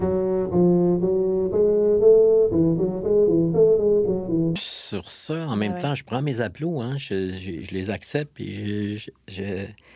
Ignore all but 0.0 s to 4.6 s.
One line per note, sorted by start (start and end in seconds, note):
0.00 0.50 F#3
0.51 1.01 F3
1.01 1.51 F#3
1.51 2.00 G#3
2.00 2.50 A3
2.51 2.76 E3
2.77 3.03 F#3
3.03 3.27 G#3
3.27 3.52 E3
3.53 3.78 A3
3.78 4.03 G#3
4.06 4.28 F#3
4.28 4.53 E3